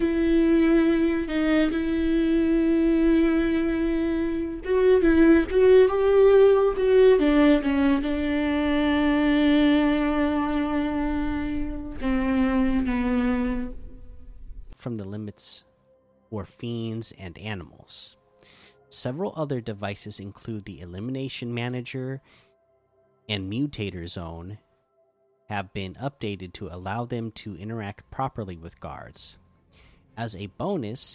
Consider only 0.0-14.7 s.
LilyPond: \new Staff \with { instrumentName = "viola" } { \time 4/4 \tempo 4 = 140 e'2. dis'4 | e'1~ | e'2~ e'8. fis'4 e'16~ | e'8. fis'4 g'2 fis'16~ |
fis'8. d'4 cis'4 d'4~ d'16~ | d'1~ | d'1 | c'2 b2 | }